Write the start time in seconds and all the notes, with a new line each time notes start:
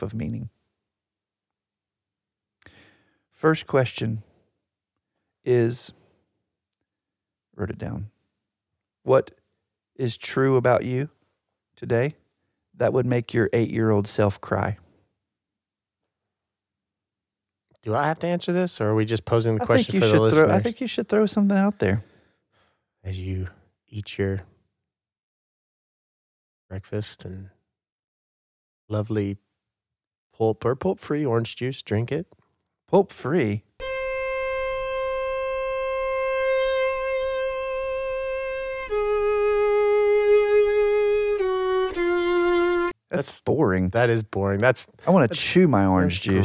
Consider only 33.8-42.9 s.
33.80 C5
38.88 G#4
41.39 F#4
41.95 F4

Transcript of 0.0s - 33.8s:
of meaning. First question is wrote it down. What is true about you today that would make your eight year old self cry? Do I have to answer this, or are we just posing the I question for the should listeners throw. I think you should throw something out there. as you eat your breakfast and lovely pulp or pulp free orange juice? Drink it. Pulp free.